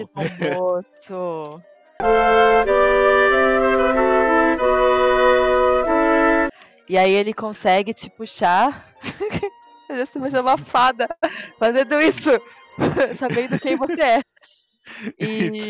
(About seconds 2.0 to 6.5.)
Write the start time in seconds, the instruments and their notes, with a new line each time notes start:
2.00 bassoon A3, clarinet A4, oboe C5, flute F5
2.64 bassoon B3, clarinet G4, flute D5, oboe D5
3.29 bassoon C4, flute E5
3.61 oboe C5
3.77 oboe B4
3.93 clarinet F#4, oboe A4
4.25 clarinet E4
4.57 bassoon B3, clarinet F#4, oboe B4, flute D#5
5.82 bassoon C#4, clarinet E4, oboe A4, flute E5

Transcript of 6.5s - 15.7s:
E aí ele consegue te puxar. Você imagina uma fada fazendo isso, sabendo quem você é. E,